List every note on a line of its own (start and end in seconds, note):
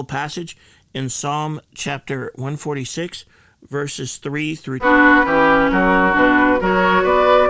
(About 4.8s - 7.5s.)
4.80 5.24 B3
4.80 5.23 D4
4.80 5.25 F#4
4.80 5.70 B4
5.23 5.71 E3
5.23 6.12 C#4
5.23 5.70 G4
5.70 6.15 F#3
5.70 6.60 F#4
5.70 6.15 A#4
6.12 6.60 B2
6.12 6.58 D4
6.12 6.62 B4
6.60 7.04 F#3
6.60 7.50 F#4
6.60 7.03 A#4
6.60 7.05 C#5
7.03 7.49 B3
7.03 7.48 B4
7.03 7.50 D5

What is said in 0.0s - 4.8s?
passage in Psalm chapter 146, verses 3 through